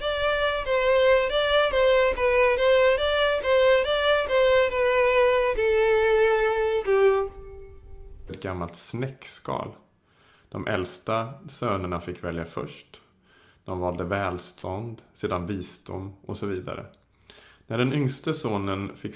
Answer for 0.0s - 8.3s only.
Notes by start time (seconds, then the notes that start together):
0.00 D5
0.65 C5
1.29 D5
1.71 C5
2.16 B4
2.57 C5
2.97 D5
3.43 C5
3.84 D5
4.28 C5
4.69 B4
5.55 A4
6.85 G4